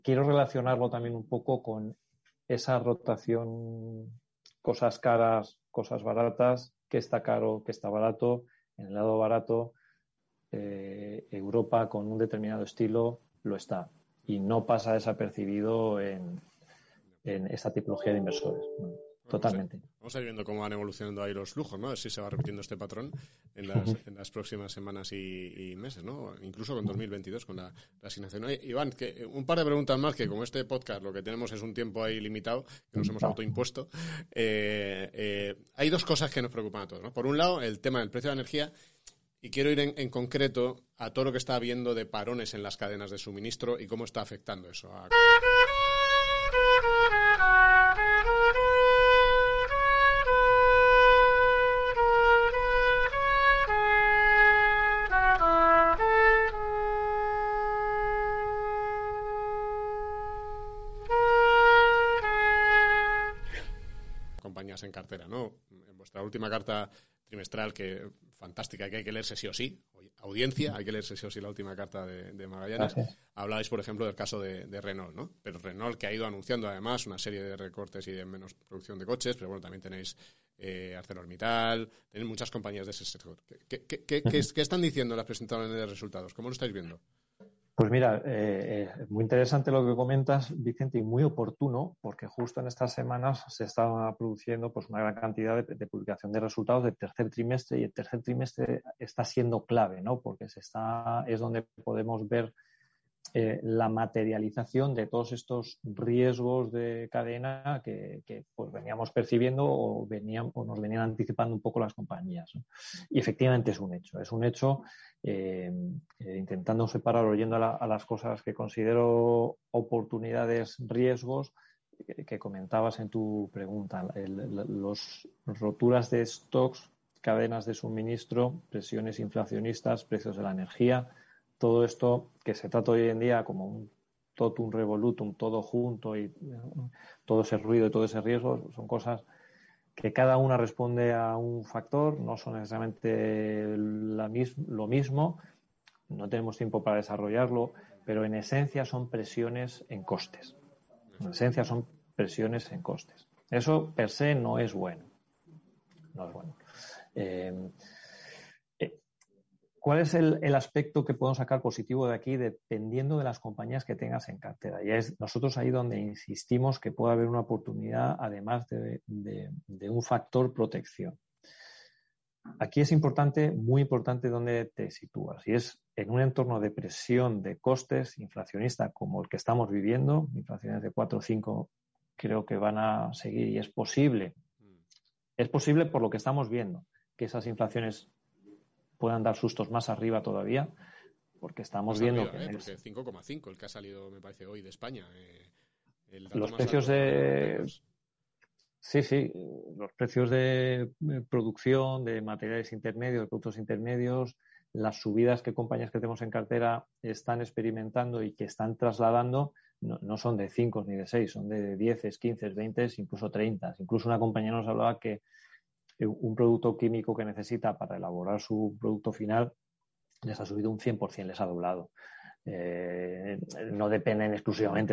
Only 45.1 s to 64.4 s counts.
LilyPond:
\new Staff \with { instrumentName = "oboe" } { \time 4/4 \tempo 4 = 105 ais'8 b'8 cis''4. b'8 ais'8 gis'8 | fis'4 gis'8 ais'8 b'2 | cis''4 b'2. | ais'4 b'4 cis''4 gis'4~ |
gis'4. fis'8 e'4 a'4 | gis'1~ | gis'1 | ais'2 gis'2 | }